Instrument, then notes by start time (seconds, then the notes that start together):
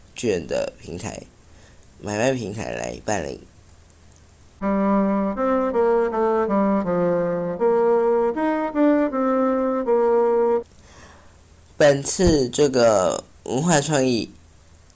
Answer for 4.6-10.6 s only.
bassoon
4.61 G3
5.35 C4
5.72 A#3
6.11 A3
6.47 G3
6.84 F3
7.58 A#3
8.35 D#4
8.73 D4
9.10 C4
9.85 A#3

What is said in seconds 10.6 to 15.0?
本次这个文化创意